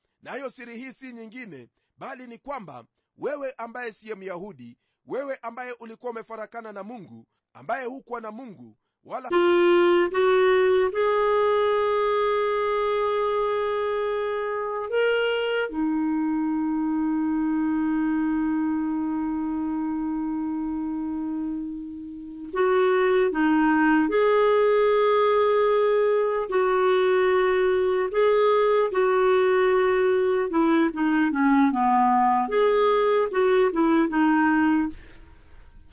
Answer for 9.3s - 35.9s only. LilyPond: \new Staff \with { instrumentName = "clarinet" } { \time 4/4 \tempo 4 = 75 f'4 fis'4 gis'2~ | gis'2. ais'4 | dis'1~ | dis'1~ |
dis'8 fis'4 dis'4 gis'4.~ | gis'4. fis'2 gis'8~ | gis'8 fis'2 e'8 dis'8 cis'8 | b4 gis'4 fis'8 e'8 dis'4 | }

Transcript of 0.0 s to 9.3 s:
Nayo na siri hii si nyingine bali ni kwamba wewe ambaye siye myahudi wewe ambaye ulikuwa umefarakana na mungu ambaye hukuwa na mungu wala